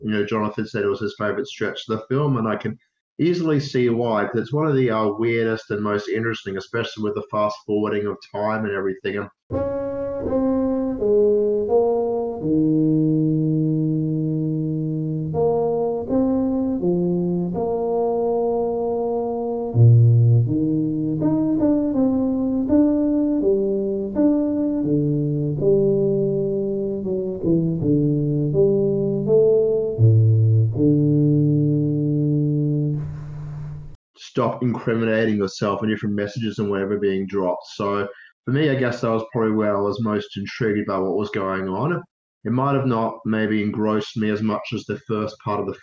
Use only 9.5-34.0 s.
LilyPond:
\new Staff \with { instrumentName = "tuba" } { \time 4/4 \tempo 4 = 82 cis'4 c'4 gis4 ais4 | dis1 | ais4 c'4 f4 ais4~ | ais2 ais,4 dis4 |
dis'8 d'8 c'4 d'4 g4 | d'4 d4 g2 | fis8 e8 d4 g4 a4 | a,4 d2. | }